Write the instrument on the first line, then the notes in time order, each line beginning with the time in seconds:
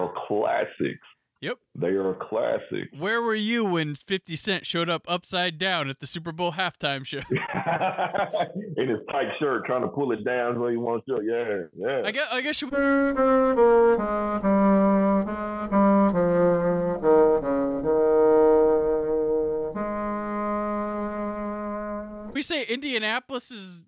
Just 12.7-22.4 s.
bassoon
12.71 C#4
13.15 C4
13.55 A#3
13.97 G#3
14.42 G3
15.25 G#3
15.70 G3
16.12 F3
17.01 D#3
17.40 C#3
17.82 D#3
19.74 G#3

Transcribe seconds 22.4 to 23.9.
we say Indianapolis's